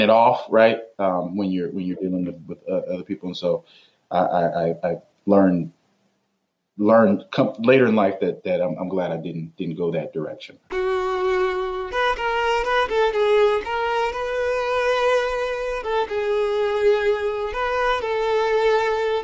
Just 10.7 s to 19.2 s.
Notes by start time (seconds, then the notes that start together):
10.71 F#4
11.91 B4
12.16 A#4
12.64 B4
12.88 A4
13.13 G#4
13.64 A#4
14.12 B4
15.83 A4
16.08 G#4
17.53 B4
18.01 A4